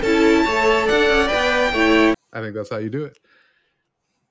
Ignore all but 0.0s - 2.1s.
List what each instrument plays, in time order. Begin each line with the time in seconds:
0.00 cello C#4, viola E4, violin A4 A5
0.44 cello A3, viola A4, violin C#5
0.86 cello D4, violin D5 F#5
1.09 cello C#4
1.27 viola B4, violin G5
1.33 cello B3
1.72 cello A3, viola E4, violin C#5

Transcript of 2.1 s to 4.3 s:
I think that's how you do it.